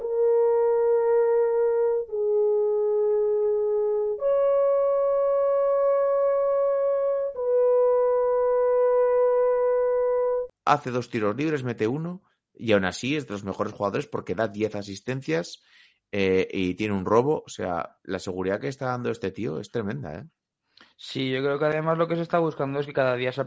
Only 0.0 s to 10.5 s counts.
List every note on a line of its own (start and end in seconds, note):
0.00 2.08 A#4
2.08 4.18 G#4
4.18 7.34 C#5
7.35 10.50 B4